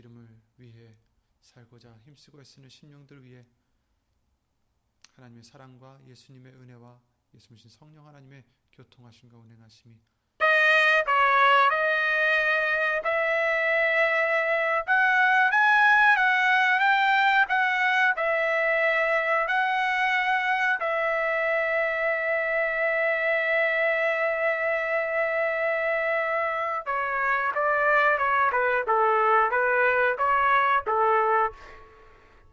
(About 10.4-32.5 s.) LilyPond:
\new Staff \with { instrumentName = "trumpet" } { \time 4/4 \tempo 4 = 91 dis''4 cis''4 dis''2 | e''2~ e''8. fis''4 gis''16~ | gis''8. fis''4 g''4 fis''4 e''16~ | e''4.~ e''16 fis''2 e''16~ |
e''1~ | e''1~ | e''4 cis''4 d''4 cis''8 b'8 | a'4 b'4 cis''4 a'4 | }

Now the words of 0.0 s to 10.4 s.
이름을 위해 살고자 힘쓰고 애쓰는 심령들 위해 하나님의 사랑과 예수님의 은혜와 예수님 성령 하나님의 교통하심과 운행하심이